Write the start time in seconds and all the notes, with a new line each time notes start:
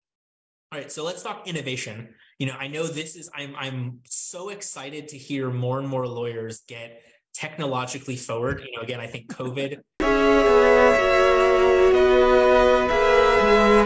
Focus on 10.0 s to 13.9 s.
10.00 C#4 G#4 C#5 E5
10.46 B3
10.95 A#3 F#4
11.92 B3 B4 D#5
12.88 A#3 G#4 E5
13.40 G#3